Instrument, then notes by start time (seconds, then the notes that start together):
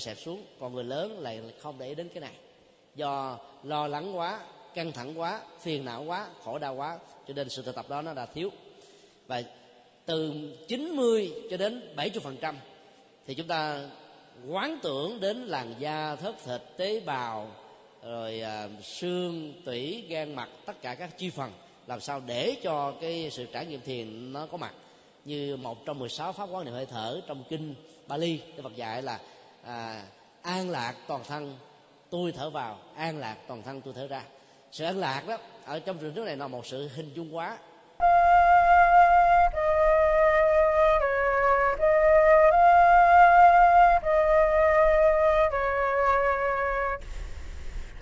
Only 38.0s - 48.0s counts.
flute
38.00 F5
39.53 D#5
41.00 C#5
41.78 D#5
42.51 F5
44.02 D#5
45.50 C#5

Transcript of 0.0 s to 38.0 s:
xẹp xuống. Còn người lớn lại không để ý đến cái này. Do lo lắng quá căng thẳng quá phiền não quá khổ đau quá cho nên sự thực tập đó nó đã thiếu. Và từ 90 cho đến 70 phần trăm. Thì chúng ta quán tưởng đến làn da thất thịt tế bào rồi à, xương tủy gan mặt tất cả các chi phần làm sao để cho cái sự trải nghiệm thiền nó có mặt. Như một trong 16 pháp quán niệm hơi thở trong kinh Bali Đức Phật dạy là à, an lạc toàn thân tôi thở vào an lạc toàn thân tôi thở ra. Sự an lạc đó ở trong trường nước này là một sự hình dung quá